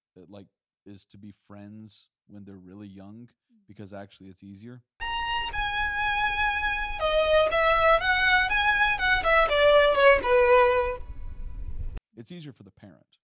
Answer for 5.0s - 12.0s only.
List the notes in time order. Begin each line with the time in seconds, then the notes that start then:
5.00 A#5
5.53 G#5
6.99 D#5
7.51 E5
8.00 F#5
8.49 G#5
8.98 F#5
9.23 E5
9.49 D5
9.95 C#5
10.22 B4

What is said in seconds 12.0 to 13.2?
It's easier for the parent.